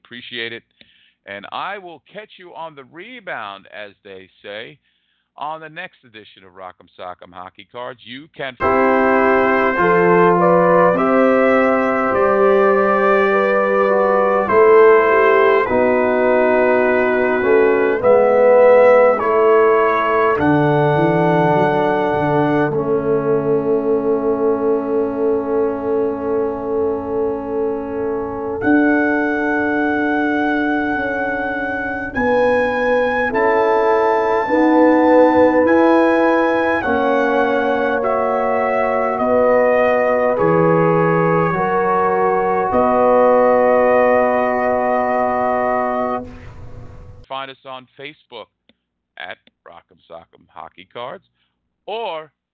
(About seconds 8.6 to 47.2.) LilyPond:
<<
  \new Staff \with { instrumentName = "trumpet" } { \time 4/4 \tempo 4 = 51 c''4. d''8 e''4 d''4~ | d''4 c''4 b'2 | e''4 cis''4 fis''2 | e''1~ |
e''4 fis''2. | gis''4 a''2 gis''4 | fis''4 e''4 dis''4 cis''4~ | cis''4 dis''2. | }
  \new Staff \with { instrumentName = "horn" } { \time 4/4 g'4 a'8 b'8 c''2 | b'4 a'8 g'8 fis'2 | b'4 a'2.~ | a'1~ |
a'1 | b'4 a'4 b'2 | cis''2 b'2 | ais'4 b'2. | }
  \new Staff \with { instrumentName = "trombone" } { \time 4/4 e'4 f'4 g'2~ | g'8 fis'8 e'4 dis'4. cis'8 | b4 e'4 d'2 | cis'1~ |
cis'4 d'2.~ | d'4 e'4 b4 e'4 | cis'4 fis'2 gis'4 | fis'1 | }
  \new Staff \with { instrumentName = "tuba" } { \time 4/4 c'4 f4 c'4 g4~ | g4 a4 b4. a8 | gis4 a4 d8 e8 fis8 d8 | a1~ |
a4 d'2 cis'4 | b4 cis'4 dis'4 e'4 | ais2 b4 e4 | fis4 b2. | }
>>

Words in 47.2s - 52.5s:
find us on Facebook at Rock'em Sock'em Hockey Cards or